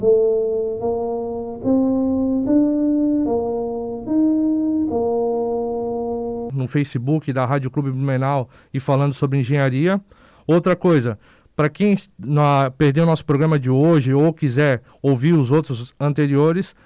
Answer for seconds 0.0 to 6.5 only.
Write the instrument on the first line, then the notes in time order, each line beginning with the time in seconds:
tuba
0.00 A3
0.79 A#3
1.64 C4
2.46 D4
3.25 A#3
4.06 D#4
4.90 A#3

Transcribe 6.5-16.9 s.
no Facebook da Rádio Clube Blumenau e falando sobre engenharia. Outra coisa, para quem na, perdeu o nosso programa de hoje ou quiser ouvir os outros anteriores,